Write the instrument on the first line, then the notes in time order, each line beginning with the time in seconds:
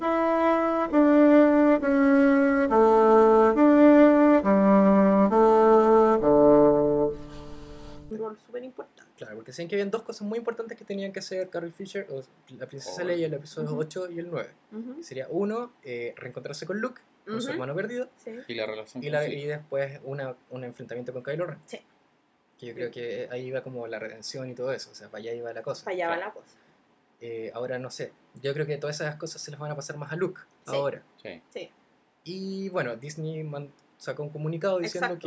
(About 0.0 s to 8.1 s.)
bassoon
0.00 E4
0.91 D4
1.80 C#4
2.70 A3
3.54 D4
4.43 G3
5.29 A3
6.20 D3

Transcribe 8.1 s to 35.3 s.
Un rol súper importante. Claro, porque decían que habían dos cosas muy importantes que tenían que hacer Carrie Fisher, o la princesa Oh. Leia, el episodio Ujú. 8 y el 9. Ujú, Sería uno, eh, reencontrarse con Luke, con su hermano perdido, Sí. y la relación y, con la- y después una, un enfrentamiento con Kylo Ren. Sí. Que yo creo que ahí iba como la redención y todo eso, o sea, para allá iba la cosa. Para allá va Claro. la cosa. Eh, ahora no sé, yo creo que todas esas cosas se las van a pasar más a Luke Sí. ahora. Sí. Sí. Y bueno, Disney sacó un comunicado diciendo Exacto.